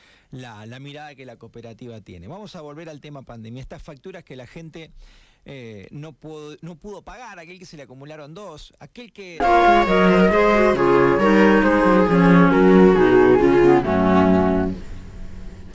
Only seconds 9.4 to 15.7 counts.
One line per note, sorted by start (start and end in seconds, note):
9.40 9.65 A#3
9.40 9.86 F4
9.40 10.09 C#5
9.40 9.84 F5
9.65 9.87 G#3
9.86 10.30 F#3
9.86 10.30 A#4
9.86 10.75 D#5
10.09 10.20 C5
10.20 10.31 A#4
10.30 10.74 G#3
10.30 10.52 G#4
10.30 10.76 C5
10.54 10.75 F#4
10.74 11.17 C#3
10.74 11.20 F4
10.74 11.19 G#4
10.74 11.62 C#5
11.17 11.61 G3
11.17 12.08 D#4
11.17 11.64 A#4
11.62 11.83 G#3
11.62 12.51 G#4
11.62 12.06 C5
11.83 12.05 F#3
12.08 12.52 F3
12.08 12.94 C#4
12.08 12.50 C#5
12.50 12.96 F#3
12.50 13.39 F#4
12.50 12.94 A#4
12.94 13.39 B2
12.94 13.38 D#4
12.94 13.82 G#4
13.38 13.83 C#3
13.38 13.60 C#4
13.38 13.83 F4
13.63 13.82 B3
13.82 14.74 F#2
13.82 14.71 A3
13.82 14.72 C#4
13.82 14.71 F#4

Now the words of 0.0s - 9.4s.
la, mirada que la cooperativa tiene. Vamos a volver al tema pandemia, estas facturas que la gente eh, no, pudo, no pudo pagar, aquel que se le acumularon dos, aquel que...